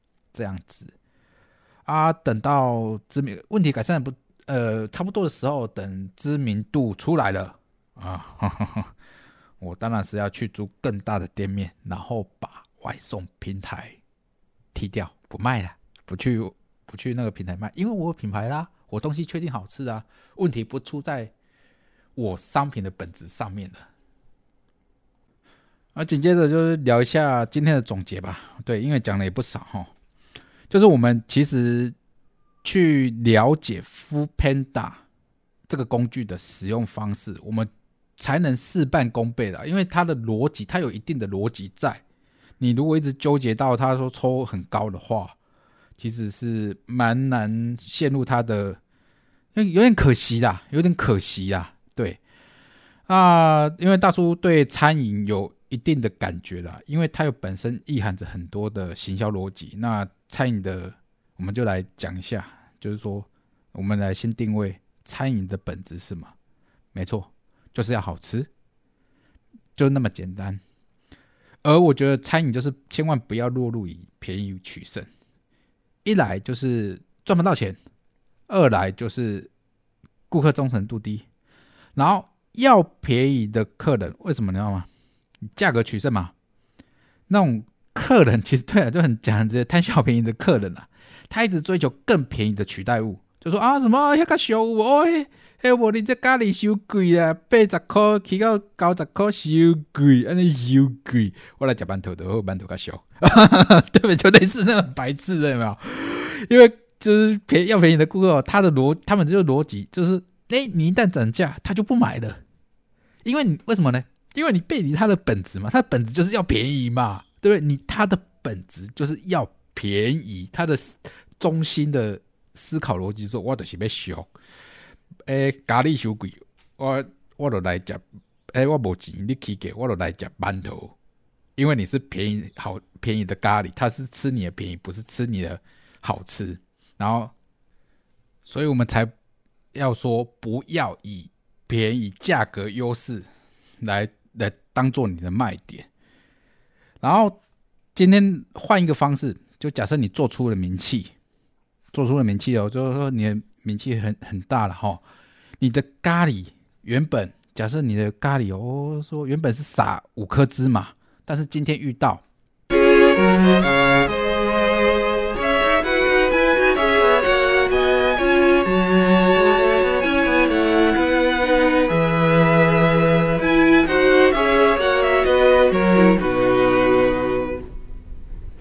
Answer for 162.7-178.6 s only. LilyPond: <<
  \new Staff \with { instrumentName = "violin" } { \time 4/4 \tempo 4 = 129 cis''4. dis''8 f''4 dis''4~ | dis''4.~ dis''16 e''4 fis''4 gis''16~ | gis''8. e''4 fis''4 gis''4~ gis''16~ | gis''8. a''2. gis''16~ |
gis''8. fis''2. e''16~ | e''2. gis''4 | fis''4 e''4 fis''8 e''8 dis''4 | cis''4 b'2. | }
  \new Staff \with { instrumentName = "violin" } { \time 4/4 gis'4 ais'8 c''8 cis''4 c''4~ | c''4.~ c''16 cis''4 b'4~ b'16~ | b'8. cis''2 dis''4 cis''16~ | cis''1~ |
cis''4.~ cis''16 b'2~ b'16~ | b'1 | c''4 cis''2 b'4 | ais'4 fis'2. | }
  \new Staff \with { instrumentName = "viola" } { \time 4/4 f'4 fis'4 gis'2~ | gis'2~ gis'8. fis'4 e'16~ | e'16 fis'8 gis'4 fis'2 f'16~ | f'8. fis'2. e'16~ |
e'2~ e'8. dis'4 gis'16~ | gis'2. e'4 | fis'4 gis'4 fis'2~ | fis'8 e'8 dis'2. | }
  \new Staff \with { instrumentName = "cello" } { \time 4/4 cis'4 fis4 cis4 gis4~ | gis4.~ gis16 cis'8 dis'8 e'8 dis'8 e'16~ | e'16 dis'8 cis'8 b8 ais4 b4 cis'16~ | cis'8. fis4. gis8 a8 b8 cis'16~ |
cis'16 b8 a4 b2 e16~ | e2. e'4 | dis'4 cis'4 ais4 b4 | fis4 b,2. | }
>>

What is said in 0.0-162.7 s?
这样子啊？等到知名问题改善不呃差不多的时候，等知名度出来了啊。我当然是要去租更大的店面，然后把外送平台踢掉，不卖了，不去不去那个平台卖，因为我有品牌啦，我东西确定好吃啊，问题不出在我商品的本质上面了。啊，紧接着就是聊一下今天的总结吧。对，因为讲了也不少哈，就是我们其实 去了解 f o o Panda 这个工具的使用方式，我们。才能事半功倍的，因为它的逻辑，它有一定的逻辑在。你如果一直纠结到他说抽很高的话，其实是蛮难陷入他的，因为有点可惜啦，有点可惜啦。对啊，因为大叔对餐饮有一定的感觉啦，因为它有本身意含着很多的行销逻辑。那餐饮的，我们就来讲一下，就是说，我们来先定位餐饮的本质是什么？没错。就是要好吃，就那么简单。而我觉得餐饮就是千万不要落入以便宜取胜，一来就是赚不到钱，二来就是顾客忠诚度低。然后要便宜的客人，为什么你知道吗？价格取胜嘛。那种客人其实对啊，就很讲这些贪小便宜的客人啊，他一直追求更便宜的取代物，就说啊什么那个小物哦。哎，我你这咖喱收贵啊，八十块起到九十块收贵，安尼收贵。我来夹馒头的，我馒头较小，对不对？就类似那种白痴的，有没有？因为就是便要便宜的顾客，他的逻他们这个逻辑就是，哎，你一旦涨价，他就不买了。因为你为什么呢？因为你背离他的本质嘛，他的本质就是要便宜嘛，对不对？你他的本质就是要便宜，他的中心的思考逻辑说，我就是要小。诶，咖喱小贵，我我都来食。诶，我无钱，你起价，我都来食馒头。因为你是便宜好便宜的咖喱，他是吃你的便宜，不是吃你的好吃。然后，所以我们才要说不要以便宜价格优势来来当做你的卖点。然后今天换一个方式，就假设你做出了名气，做出了名气哦，就是说你的。名气很很大了哈，你的咖喱原本假设你的咖喱哦说原本是撒五颗芝麻，但是今天遇到